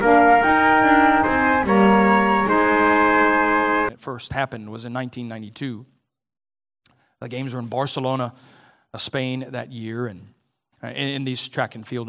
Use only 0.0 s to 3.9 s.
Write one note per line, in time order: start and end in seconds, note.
0.00 0.42 A#3
0.00 0.40 D4
0.00 1.23 A#4
0.00 0.42 F5
0.40 1.62 D#4
0.40 0.83 D#4
0.40 1.23 G5
0.83 1.24 D4
1.23 1.63 C4
1.23 1.64 C5
1.23 1.64 G#5
1.62 2.45 G3
1.62 2.45 A#3
1.62 2.48 C#5
1.62 2.49 A#5
2.45 3.89 G#3
2.45 3.88 D#4
2.45 3.89 C5
2.45 3.89 G#5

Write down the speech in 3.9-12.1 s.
it first happened, was in 1992. The games were in Barcelona, uh, Spain that year, and uh, in, these track and field